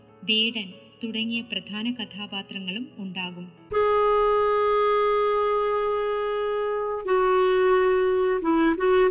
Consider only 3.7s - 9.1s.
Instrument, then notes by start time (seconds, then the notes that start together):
clarinet
3.71 G#4
7.05 F#4
8.41 E4
8.77 F#4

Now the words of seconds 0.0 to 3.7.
വേടൻ തുടങ്ങിയ പ്രധാന കഥാപാത്രങ്ങളും ഉണ്ടാകും.